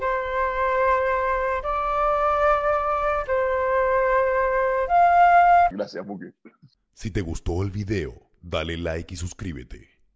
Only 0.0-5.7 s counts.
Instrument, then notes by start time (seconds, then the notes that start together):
flute
0.00 C5
1.63 D5
3.27 C5
4.87 F5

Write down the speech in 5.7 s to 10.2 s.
Gracias, Muki. Si te gustó el video, dale like y suscríbete.